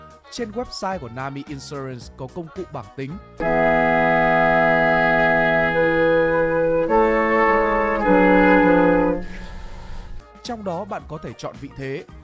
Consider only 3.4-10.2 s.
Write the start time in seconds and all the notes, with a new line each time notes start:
3.40 E3 B3 G#4 E5
5.73 E4 B4
6.87 A3 A4 C#5
7.47 G#3
7.99 D4 G#4 B4
8.06 F#3
8.62 F3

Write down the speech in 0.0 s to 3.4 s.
Trên website của Nami Insurance có công cụ bảng tính,